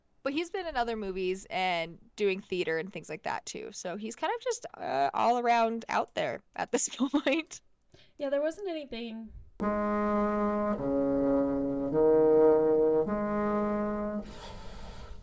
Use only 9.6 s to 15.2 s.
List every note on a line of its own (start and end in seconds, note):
9.60 10.75 G#3
10.76 11.91 C#3
11.91 13.05 D#3
13.05 14.20 G#3